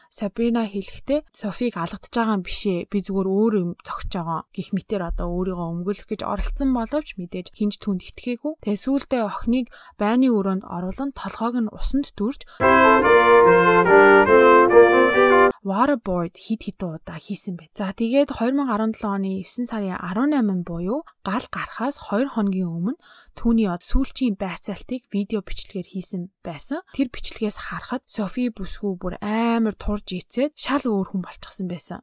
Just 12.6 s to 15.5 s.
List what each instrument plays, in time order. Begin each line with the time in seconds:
12.60 tuba C4, trombone E4, horn G4, trumpet C5
12.83 horn A4
13.01 tuba A#3, trombone F4, horn A#4, trumpet D5
13.43 tuba F3, trumpet C5
13.65 horn A4
13.83 tuba G3, trombone D4, horn G4, trumpet A#4
14.25 tuba A3, trombone C4, horn F4, trumpet C5
14.69 trombone A#3, tuba A#3, trumpet D5
14.91 trombone C4
15.13 tuba B3, trombone G4, horn G4
15.29 trombone F4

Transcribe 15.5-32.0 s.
waterboard хид хідэн удаа хийсэн байт. За тэгээд 2017 оны 9 сарын 18 буюу гал гарахаас 2 хоногийн өмнө түүний од сүүлчийн байцаалтыг видео бичлэгээр хийсэн байсан. Тэр бичлэгээс харахад Софи бүсгүй бүр амар турж ицээд шал өөр хүн болчихсон байсан.